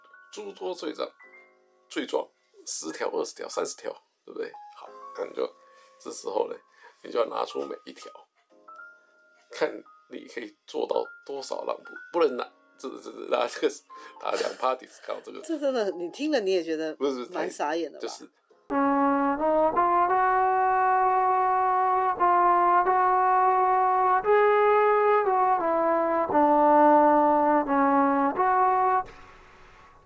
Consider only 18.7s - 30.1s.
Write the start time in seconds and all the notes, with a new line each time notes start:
18.70 C#4
19.38 D#4
19.75 F4
20.09 F#4
22.19 F4
22.85 F#4
24.23 G#4
25.25 F#4
25.59 E4
26.31 D4
27.66 C#4
28.36 F#4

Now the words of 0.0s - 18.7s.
诸多罪状，罪状十条、二十条、三十条，对不对？好，那你就这时候呢，你就要拿出每一条，看你可以做到多少让步，不能拿这这这拿这个 打两趴 discount 这个，这真的你听了你也觉得不是蛮傻眼的吧？就是